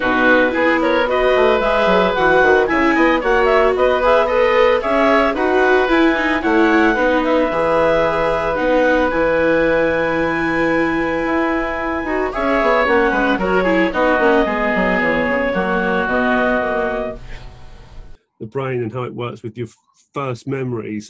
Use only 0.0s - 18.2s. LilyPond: <<
  \new Staff \with { instrumentName = "clarinet" } { \time 4/4 \tempo 4 = 112 b'4. cis''8 dis''4 e''4 | fis''4 gis''4 fis''8 e''8 dis''8 e''8 | b'4 e''4 fis''4 gis''4 | fis''4. e''2~ e''8 |
fis''4 gis''2.~ | gis''2. e''4 | fis''4 cis''4 dis''2 | cis''2 dis''2 | }
  \new Staff \with { instrumentName = "oboe" } { \time 4/4 fis'4 gis'8 ais'8 b'2~ | b'4 e''8 dis''8 cis''4 b'4 | dis''4 cis''4 b'2 | cis''4 b'2.~ |
b'1~ | b'2. cis''4~ | cis''8 b'8 ais'8 gis'8 fis'4 gis'4~ | gis'4 fis'2. | }
  \new Staff \with { instrumentName = "viola" } { \time 4/4 dis'4 e'4 fis'4 gis'4 | fis'4 e'4 fis'4. gis'8 | a'4 gis'4 fis'4 e'8 dis'8 | e'4 dis'4 gis'2 |
dis'4 e'2.~ | e'2~ e'8 fis'8 gis'4 | cis'4 fis'8 e'8 dis'8 cis'8 b4~ | b4 ais4 b4 ais4 | }
  \new Staff \with { instrumentName = "bassoon" } { \time 4/4 b,4 b4. a8 gis8 fis8 | e8 dis8 cis8 b8 ais4 b4~ | b4 cis'4 dis'4 e'4 | a4 b4 e2 |
b4 e2.~ | e4 e'4. dis'8 cis'8 b8 | ais8 gis8 fis4 b8 ais8 gis8 fis8 | e8 cis8 fis4 b,2 | }
>>